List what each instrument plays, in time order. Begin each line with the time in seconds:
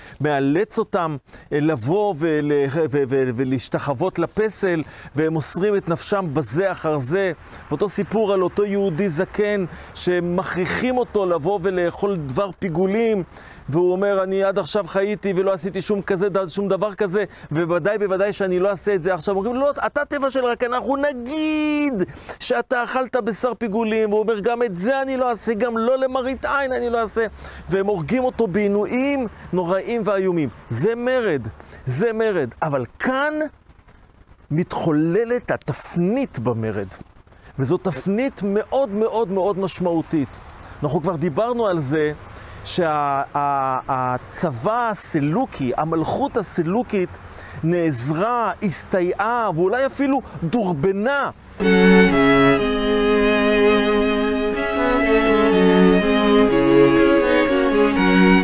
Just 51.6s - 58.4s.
51.60 cello F#3, viola C#4, violin A4 F#5
52.09 cello C#3, violin G#4 E5
52.58 cello G#3, viola C4, violin D#5
54.54 cello C#4, viola C#4, violin E5
54.76 cello B3
55.01 cello A3, violin A4
55.27 cello G#3
55.50 cello F#3, violin D#5
55.99 cello G#3, viola C4, violin G#4
56.48 cello C#3, viola E4, violin C#5
56.98 cello C#4
57.20 cello B3, viola D#4
57.47 cello A#3, viola C#4, violin F#4
57.70 cello G#3, violin G#4
57.95 cello F#3, violin A#4 F#5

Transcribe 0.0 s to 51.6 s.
מאלץ אותם אה, לבוא ול... ולהשתחוות לפסל, והם מוסרים את נפשם בזה אחר זה. ואותו סיפור על אותו יהודי זקן, שמכריחים אותו לבוא ולאכול דבר פיגולים. והוא אומר, אני עד עכשיו חייתי ולא עשיתי שום כזה, שום דבר כזה, ובוודאי, בוודאי שאני לא אעשה את זה עכשיו. אומרים, לא, אתה תבשל רק אנחנו נגיד שאתה אכלת בשר פיגולים, והוא אומר, גם את זה אני לא אעשה, גם לא למראית עין אני לא אעשה. והם הורגים אותו בעינויים נוראים ואיומים. זה מרד, זה מרד. אבל כאן מתחוללת התפנית במרד. וזו תפנית מאוד מאוד מאוד משמעותית. אנחנו כבר דיברנו על זה שהצבא הסלוקי, המלכות הסלוקית, נעזרה, הסתייעה ואולי אפילו דורבנה